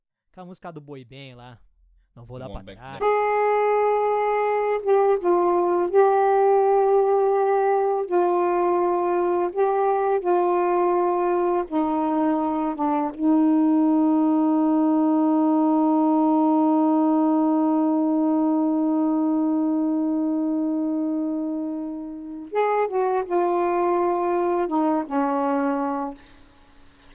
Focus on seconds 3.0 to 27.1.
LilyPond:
\new Staff \with { instrumentName = "saxophone" } { \time 4/4 \tempo 4 = 83 gis'2~ gis'8 g'8 f'4 | g'2. f'4~ | f'4 g'4 f'2 | dis'4. d'8 dis'2~ |
dis'1~ | dis'1~ | dis'2. gis'8 fis'8 | f'2 dis'8 cis'4. | }